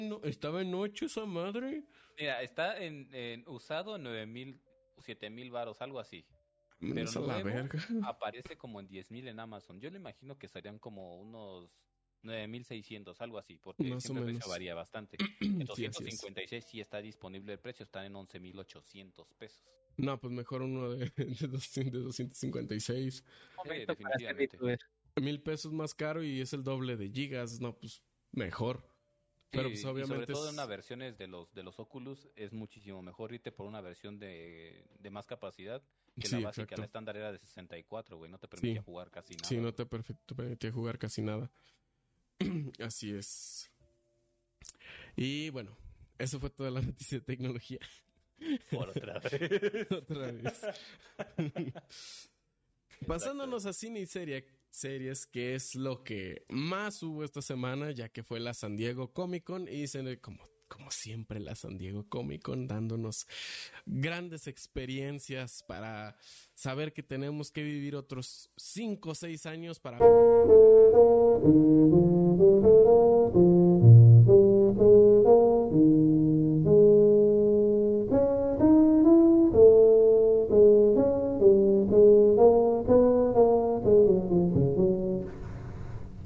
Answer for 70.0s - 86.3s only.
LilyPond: \new Staff \with { instrumentName = "tuba" } { \time 4/4 \tempo 4 = 126 ais4 a4 ais4 dis4 | f4 g8 a8 ais4 f4 | ais,4 g4 gis4 ais4 | dis2 gis2~ |
gis4 cis'4 dis'4 e'4 | a2 gis4 cis'4 | g4 gis4 ais4 b4 | ais4 gis8 fis8 f8 cis8 fis4 | }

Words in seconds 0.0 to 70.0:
en, estaba en 8 esa madre. Mira, está en, en usado en 9 mil, 7 mil varos, algo así. Pero Menos a la verga. aparece como en 10.000 en Amazon. Yo le imagino que serían como unos 9.600, algo así, porque Más siempre el precio varía bastante. Sí, En así es. 256 sí está disponible el precio, están en 11.800 pesos. No, pues mejor uno de, de, 200 de 256. Momento para ser definitivamente. youtuber. Mil pesos más caro y es el doble de gigas. No, pues mejor. Pero pues y sobre todo es- en unas versiones de los de los Oculus es muchísimo mejor irte por una versión de, de más capacidad que Sí, la básica. exacto. La estándar era de 64, güey, no te permitía Sí. jugar casi nada. Sí, no te permitía jugar casi nada. Así es. Y bueno, eso fue toda la noticia de tecnología. Por otra vez. Otra vez. Pasándonos a cine y serie- series, que es lo que más hubo esta semana, ya que fue la San Diego Comic Con y se- como, como siempre la San Diego Comic Con dándonos grandes experiencias para saber que tenemos que vivir otros 5 o 6 años para